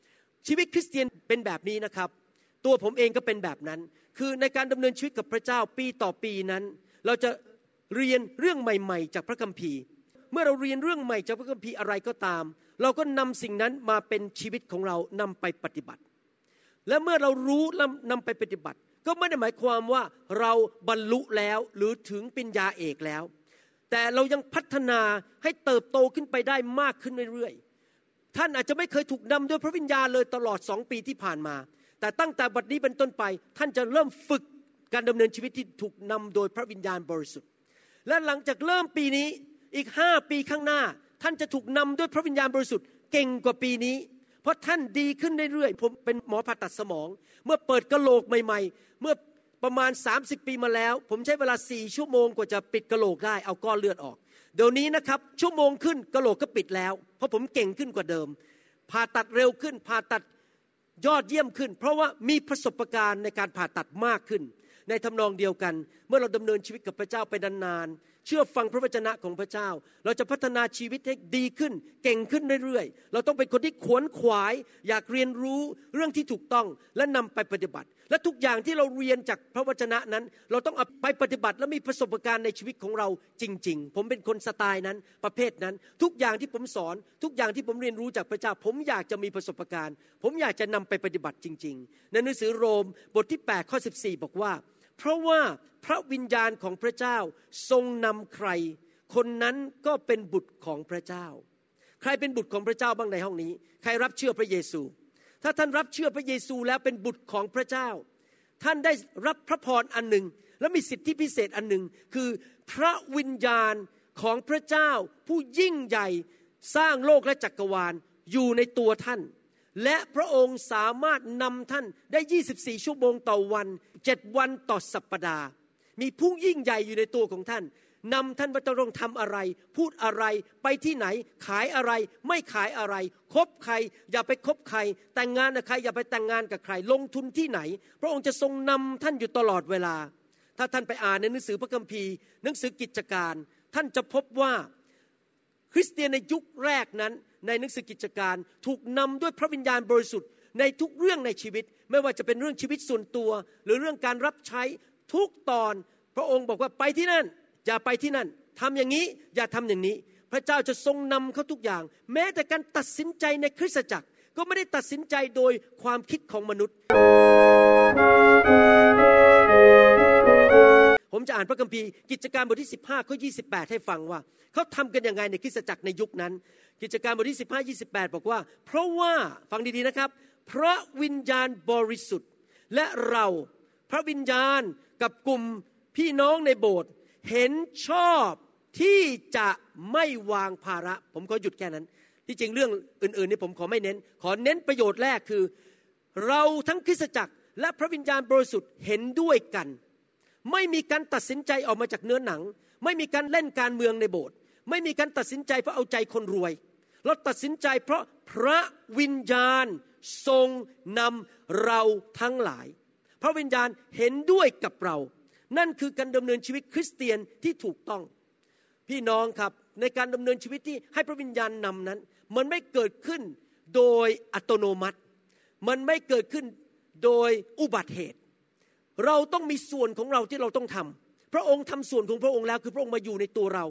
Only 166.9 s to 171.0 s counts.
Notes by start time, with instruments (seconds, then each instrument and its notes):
166.90 tuba G#3, trombone D#4, horn C5, trumpet G#5
167.92 tuba C#4, trombone C#4, horn G#4, trumpet F5
168.43 tuba C4, trombone G#4, horn D#5, trumpet F#5
168.94 tuba C#4, horn C#5, trumpet E5
169.47 tuba G#3, horn C5, trumpet D#5
169.96 tuba C#4, horn C#5, trumpet E5
170.25 tuba B3, trumpet D#5
170.49 tuba A3, trombone C#4, trumpet F#5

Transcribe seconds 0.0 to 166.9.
ชีวิตคริสเตียนเป็นแบบนี้นะครับตัวผมเองก็เป็นแบบนั้นคือในการดำเนินชีวิตกับพระเจ้าปีต่อปีนั้นเราจะเรียนเรื่องใหม่ ๆ จากพระคัมภีร์เมื่อเราเรียนเรื่องใหม่จากพระคัมภีร์อะไรก็ตามเราก็นำสิ่งนั้นมาเป็นชีวิตของเรานำไปปฏิบัติและเมื่อเรารู้แล้วนำไปปฏิบัติ ก็ไม่ได้หมายความว่าเราบรรลุแล้วหรือถึงปัญญาเอกแล้วแต่เรายังพัฒนาให้เติบโตขึ้นไปได้มากขึ้นเรื่อยๆท่านอาจจะไม่เคยถูกนำโดยพระวิญญาณเลยตลอดสองปีที่ผ่านมาแต่ตั้งแต่บัดนี้เป็นต้นไปท่านจะเริ่มฝึกการดำเนินชีวิตที่ถูกนำโดยพระวิญญาณบริสุทธิ์และหลังจากเริ่มปีนี้อีกห้าปีข้างหน้าท่านจะถูกนำด้วยพระวิญญาณบริสุทธิ์เก่งกว่าปีนี้เพราะท่านดีขึ้นเรื่อยๆผมเป็นหมอผ่าตัดสมองเมื่อเปิดกระโหลกใหม่ ๆ เมื่อ ประมาณ 30 ปีมาแล้ว ผมใช้เวลาสี่ชั่วโมงกว่าจะปิดกระโหลกได้เอาก้อนเลือดออก เดี๋ยวนี้นะครับชั่วโมงขึ้นกระโหลกก็ปิดแล้ว เพราะผมเก่งขึ้นกว่าเดิมผ่าตัดเร็วขึ้น ผ่าตัดยอดเยี่ยมขึ้น เพราะว่ามีประสบการณ์ในการผ่าตัดมากขึ้นในทำนองเดียวกันเมื่อเราดำเนินชีวิตกับพระเจ้าไปนานๆเชื่อฟังพระวจนะของพระเจ้าเราจะพัฒนาชีวิตให้ดีขึ้นเก่งขึ้นเรื่อยๆ เราต้องเป็นคนที่ขวนขวายอยากเรียนรู้เรื่องที่ถูกต้องและนำไปปฏิบัติ และทุกอย่างที่เราเรียนจากพระวจนะนั้น เราต้องเอาไปปฏิบัติและมีประสบการณ์ในชีวิตของเราจริง ๆ ผมเป็นคนสไตล์นั้นประเภทนั้น ทุกอย่างที่ผมสอน ทุกอย่างที่ผมเรียนรู้จากพระเจ้า ผมอยากจะมีประสบการณ์ ผมอยากจะนำไปปฏิบัติจริง ๆ ในหนังสือโรม บทที่8ข้อ14 บอกว่า เพราะว่าพระวิญญาณของพระเจ้าทรงนำใครคนนั้นก็เป็นบุตรของพระเจ้าใครเป็นบุตรของพระเจ้าบ้างในห้องนี้ใครรับเชื่อพระเยซูถ้าท่านรับเชื่อพระเยซูแล้วเป็นบุตรของพระเจ้าท่านได้รับพระพรอันหนึ่งและมีสิทธิพิเศษอันหนึ่งคือพระวิญญาณของพระเจ้าผู้ยิ่งใหญ่สร้างโลกและจักรวาลอยู่ในตัวท่านและพระองค์สามารถนำท่านได้ 24 ชั่วโมงต่อวัน 7วันต่อสัปปดาห์ มีผู้ยิ่งใหญ่อยู่ในตัวของท่านนำท่านว่าจะต้องทำอะไรพูดอะไรไปที่ไหนขายอะไรไม่ขายอะไรคบใครอย่าไปคบใครแต่งงานกับใคร อย่าไปแต่งงานกับใคร ลงทุนที่ไหนพระองค์จะทรงนำท่านอยู่ตลอดเวลาถ้าท่านไปอ่านในหนังสือพระคัมภีร์หนังสือกิจการท่านจะพบว่าคริสเตียนในยุคแรกนั้นในหนังสือกิจการถูกนำด้วยพระวิญญาณบริสุทธิ์ในทุกเรื่องในชีวิต ไม่ว่าจะเป็นเรื่องชีวิตส่วนตัวหรือเรื่องการรับใช้ทุกตอนพระองค์บอกว่าไปที่นั่นอย่าไปที่นั่นทำอย่างนี้อย่าทำอย่างนี้พระเจ้าจะทรงนำเขาทุกอย่าง แม้แต่การตัดสินใจในคริสตจักร ก็ไม่ได้ตัดสินใจโดยความคิดของมนุษย์